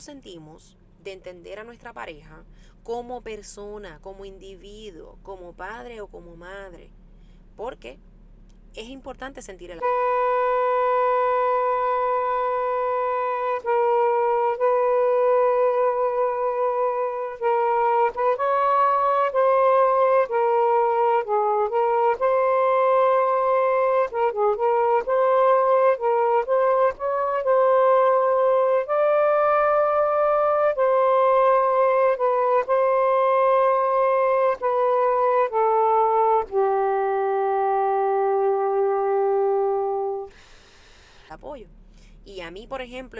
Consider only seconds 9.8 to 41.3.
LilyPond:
\new Staff \with { instrumentName = "saxophone" } { \time 4/4 \tempo 4 = 63 b'1 | ais'4 b'2. | ais'8. b'16 cis''4 c''4 ais'4 | gis'8 ais'8 c''2 ais'16 gis'16 ais'8 |
c''4 ais'8 c''8 cis''8 c''4. | d''2 c''4. b'8 | c''2 b'4 a'4 | g'1 | }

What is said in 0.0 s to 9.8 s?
sentimos, de entender a nuestra pareja como persona, como individuo, como padre o como madre, porque es importante sentir el